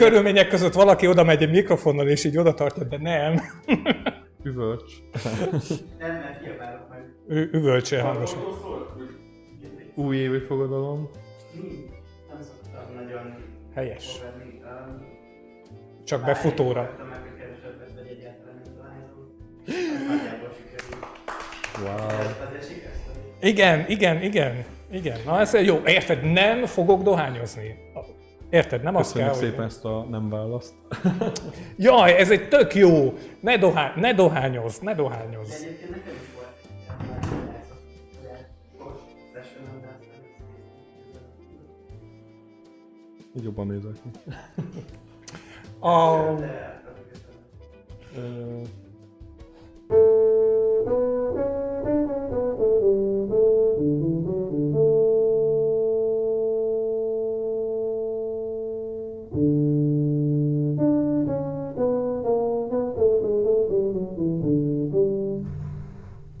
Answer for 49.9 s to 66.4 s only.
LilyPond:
\new Staff \with { instrumentName = "tuba" } { \time 4/4 \tempo 4 = 124 a2 b4 cis'4 | d'8 cis'8 b8 a8 g4 a4 | d8 e8 fis8 d8 a2~ | a1~ |
a2.~ a8 d8~ | d2~ d8 d'4 cis'8~ | cis'8 b4 ais4 b8 a8 gis8 | a8 g8 fis8 e8 d4 g4 | }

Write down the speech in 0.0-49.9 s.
körülmények között valaki oda megy egy mikrofonnal, és így oda tartja, de nem. Üvölcs. Nem, mert kiabálok meg. Ő üvölcsé hangosan. Újévi fogadalom. Nem szoktam nagyon Helyes. fogadni. Um, Csak befutóra. Sikerült. Wow. Igen, igen, igen. Igen. Na ez jó. Érted, nem fogok dohányozni. Érted, nem azt Köszönjük kell, szépen hogy... ezt a nem választ. Jaj, ez egy tök jó. Ne, dohá... ne dohányoz, ne De dohányoz. egyébként nekem is jobban nézek ki. A... Ö,